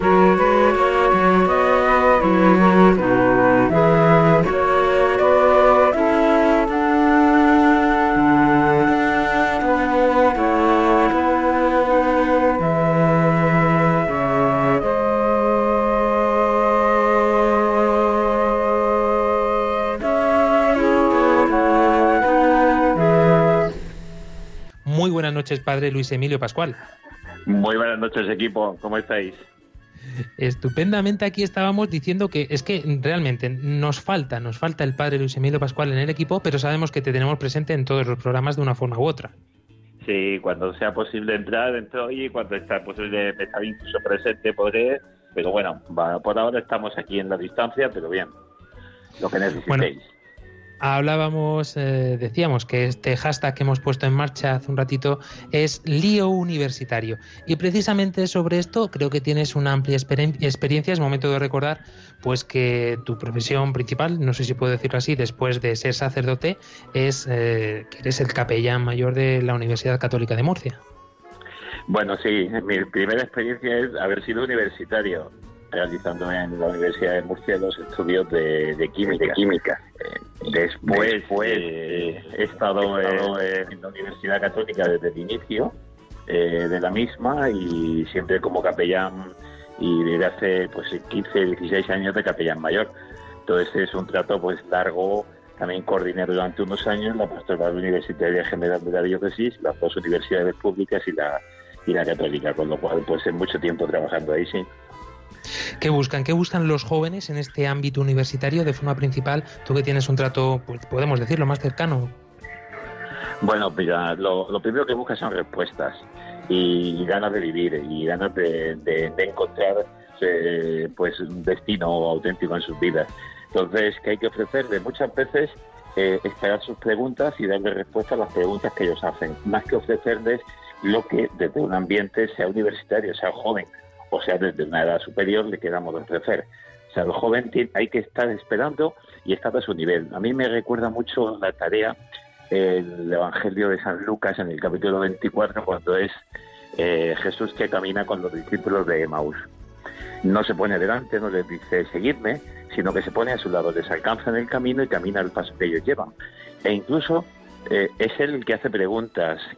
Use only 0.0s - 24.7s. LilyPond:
<<
  \new Staff \with { instrumentName = "flute" } { \time 4/4 \tempo 4 = 81 cis''2 dis''4 cis''4 | b'4 e''4 cis''4 d''4 | e''4 fis''2.~ | fis''1~ |
fis''4 e''2. | dis''1~ | dis''2. e''4 | cis''4 fis''2 e''4 | }
  \new Staff \with { instrumentName = "saxophone" } { \time 4/4 ais'8 b'8 cis''4. b'4 ais'8 | fis'4 b'4 cis''4 b'4 | a'1~ | a'4 b'4 cis''4 b'4~ |
b'2. cis''4 | c''1~ | c''2. cis''4 | gis'4 cis''4 b'2 | }
  \new Staff \with { instrumentName = "clarinet" } { \time 4/4 fis'2. e'8 fis'8 | dis'4 gis'4 fis'2 | e'4 d'2.~ | d'2 e'2 |
dis'4 gis'2.~ | gis'1~ | gis'1 | e'2 dis'4 gis'4 | }
  \new Staff \with { instrumentName = "cello" } { \time 4/4 fis8 gis8 ais8 fis8 b4 fis4 | b,4 e4 ais4 b4 | cis'4 d'2 d4 | d'4 b4 a4 b4~ |
b4 e2 cis4 | gis1~ | gis2. cis'4~ | cis'8 b8 a4 b4 e4 | }
>>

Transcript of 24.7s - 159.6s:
Muy buenas noches, padre Luis Emilio Pascual. Muy buenas noches, equipo. ¿Cómo estáis? Estupendamente aquí estábamos diciendo que es que realmente nos falta, nos falta el padre Luis Emilio Pascual en el equipo, pero sabemos que te tenemos presente en todos los programas de una forma u otra. Sí, cuando sea posible entrar, entro y cuando sea posible estar incluso presente podré, pero bueno, por ahora estamos aquí en la distancia, pero bien, lo que necesitéis. Hablábamos, eh, decíamos que este hashtag que hemos puesto en marcha hace un ratito es lío universitario. Y precisamente sobre esto creo que tienes una amplia experiencia. Es momento de recordar pues que tu profesión principal, no sé si puedo decirlo así, después de ser sacerdote, es eh, que eres el capellán mayor de la Universidad Católica de Murcia. Bueno, sí, mi primera experiencia es haber sido universitario realizando en la Universidad de Murcia los estudios de, química. De química. Eh, después, eh, he estado, en la Universidad Católica desde el inicio eh, de la misma y siempre como capellán y desde hace pues 15, 16 años de capellán mayor. Entonces es un trato pues largo. También coordiné durante unos años la Pastoral Universitaria General de la Diócesis, las dos universidades públicas y la, y la católica, con lo cual pues es mucho tiempo trabajando ahí, sí. ¿Qué buscan? ¿Qué buscan los jóvenes en este ámbito universitario de forma principal? Tú que tienes un trato, pues, podemos decirlo, más cercano. Bueno, mira, lo, primero que buscan son respuestas y ganas de vivir y ganas de, encontrar eh, pues un destino auténtico en sus vidas. Entonces, ¿qué hay que ofrecerles? Muchas veces eh, esperar sus preguntas y darle respuesta a las preguntas que ellos hacen, más que ofrecerles lo que desde un ambiente, sea universitario, sea joven, o sea, desde una edad superior le quedamos de ofrecer. O sea, el joven hay que estar esperando y estar a su nivel. A mí me recuerda mucho la tarea el Evangelio de San Lucas en el capítulo 24 cuando es eh, Jesús que camina con los discípulos de Emaús. No se pone delante, no les dice seguidme, sino que se pone a su lado, les alcanza en el camino y camina al paso que ellos llevan. E incluso eh, es él el que hace preguntas,